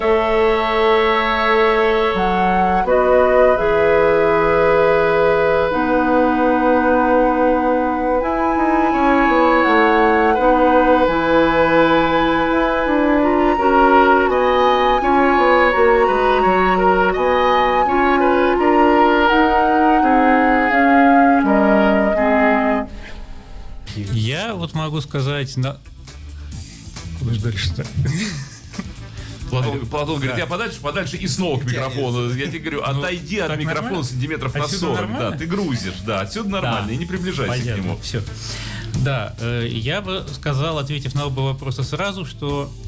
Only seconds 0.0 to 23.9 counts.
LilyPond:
<<
  \new Staff \with { instrumentName = "flute" } { \time 4/4 \tempo 4 = 84 e''2. fis''4 | dis''4 e''2. | fis''2.~ fis''8 gis''8~ | gis''4. fis''2 gis''8~ |
gis''2~ gis''8 ais''4. | gis''2 ais''2 | gis''2 ais''4 fis''4~ | fis''4 f''4 dis''2 | }
  \new Staff \with { instrumentName = "oboe" } { \time 4/4 cis''1 | b'1~ | b'1~ | b'8 cis''2 b'4.~ |
b'2. ais'4 | dis''4 cis''4. b'8 cis''8 ais'8 | dis''4 cis''8 b'8 ais'2 | gis'2 ais'4 gis'4 | }
  \new Staff \with { instrumentName = "clarinet" } { \time 4/4 a'1 | fis'4 gis'2. | dis'2.~ dis'8 e'8~ | e'2~ e'8 dis'4 e'8~ |
e'2~ e'8 f'8 fis'4~ | fis'4 f'4 fis'2~ | fis'4 f'2 dis'4~ | dis'4 cis'2 c'4 | }
  \new Staff \with { instrumentName = "bassoon" } { \time 4/4 a2. fis4 | b4 e2. | b2.~ b8 e'8 | dis'8 cis'8 b8 a4 b4 e8~ |
e4. e'8 d'4 cis'4 | b4 cis'8 b8 ais8 gis8 fis4 | b4 cis'4 d'4 dis'4 | c'4 cis'4 g4 gis4 | }
>>